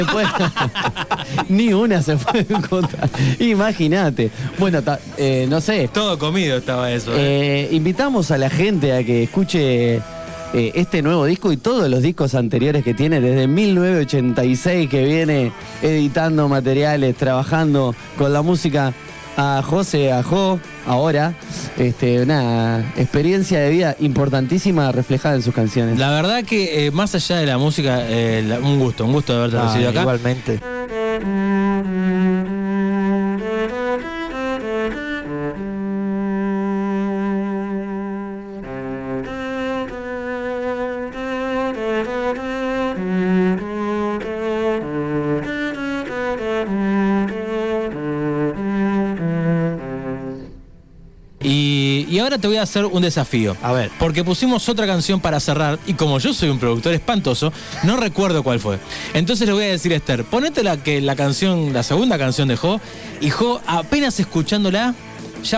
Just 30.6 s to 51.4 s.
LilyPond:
\new Staff \with { instrumentName = "cello" } { \time 4/4 \tempo 4 = 97 b8 a8 g4 fis4 g4~ | g8 a8 b8 e'8 c'8 a8 d'8 d8 | g1~ | g4 c4 c'4 b4~ |
b4 c'4 a8 b8 c'4 | fis4 gis4 a4 d4 | d'8 cis'8 b8 a8 g4 a4 | d4 g4 e4 c4 | }